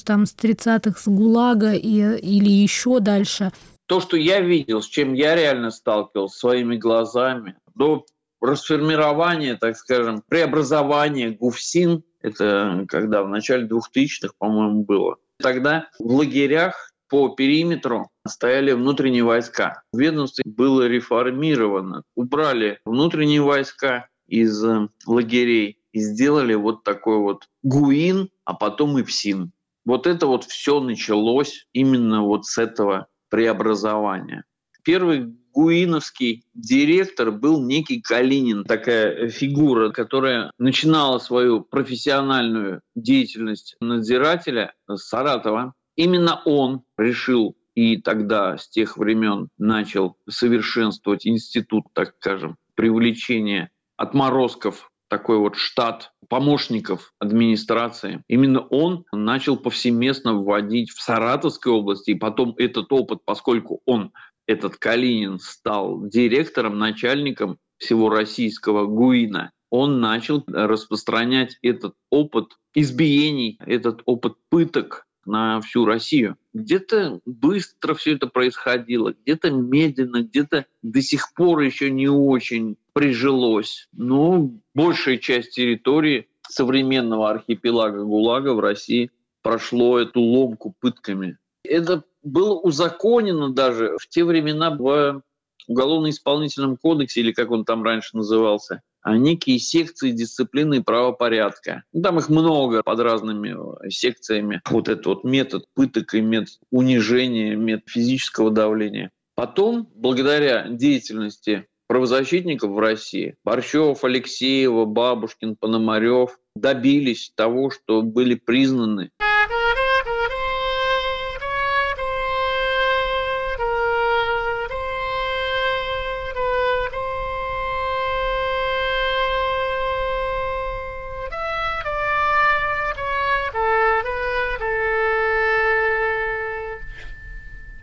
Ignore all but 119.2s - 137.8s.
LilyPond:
\new Staff \with { instrumentName = "oboe" } { \time 4/4 \tempo 4 = 109 gis'8 ais'8 c''8 ais'8 c''2 | cis''4 c''2. | ais'2 c''2~ | c''4 b'4 c''2~ |
c''1~ | c''2 e''4 d''4~ | d''4 cis''4 a'4 b'4 | a'1 | }